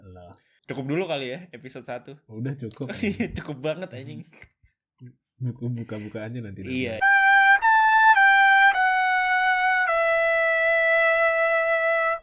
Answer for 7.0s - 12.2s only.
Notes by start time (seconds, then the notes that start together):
7.00 G5
7.61 A5
8.15 G5
8.74 F#5
9.86 E5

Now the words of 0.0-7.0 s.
lah. Cukup dulu kali ya episode 1. Udah cukup. Cukup banget anjing. Buku buka-bukaannya nanti. iya,